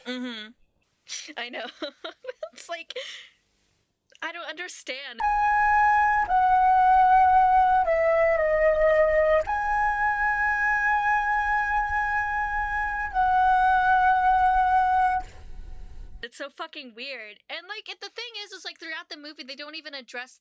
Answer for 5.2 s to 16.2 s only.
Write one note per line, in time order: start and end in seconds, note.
5.20 6.25 G#5
6.27 7.85 F#5
7.85 8.37 E5
8.37 9.42 D#5
9.46 13.11 G#5
13.11 15.22 F#5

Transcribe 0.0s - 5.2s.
mm-hmm i know it's like I don't understand.